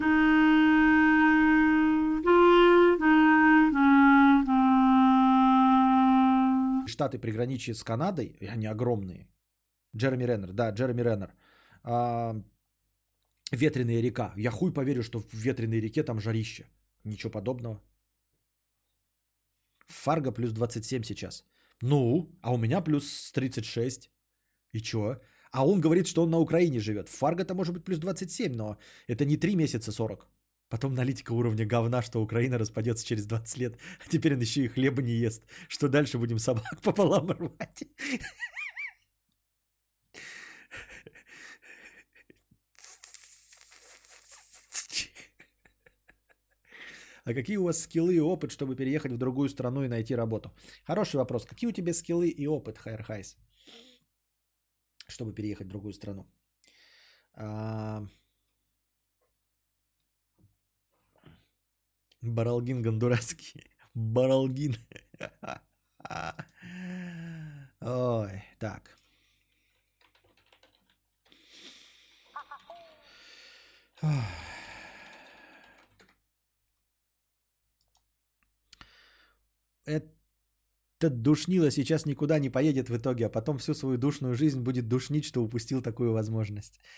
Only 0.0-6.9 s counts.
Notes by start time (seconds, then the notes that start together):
0.00 D#4
2.23 F4
2.97 D#4
3.71 C#4
4.43 C4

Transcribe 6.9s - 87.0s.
штаты приграничие с Канадой, и они огромные. Джереми Реннер, да, Джереми Реннер. А, Ветреная река. Я хуй поверю, что в ветреной реке там жарище. Ничего подобного. Фарго плюс 27 сейчас. Ну, а у меня плюс 36. И чё? А он говорит, что он на Украине живет. Фарго-то может быть плюс 27, но это не 3 месяца 40. Потом аналитика уровня говна, что Украина распадется через 20 лет, а теперь он еще и хлеба не ест. Что дальше будем собак пополам рвать? А какие у вас скиллы и опыт, чтобы переехать в другую страну и найти работу? Хороший вопрос. Какие у тебя скиллы и опыт, Хайрхайс, чтобы переехать в другую страну? А... Баралгин Гондурасский. Баралгин. Ой, так. Этот душнило сейчас никуда не поедет в итоге, а потом всю свою душную жизнь будет душнить, что упустил такую возможность.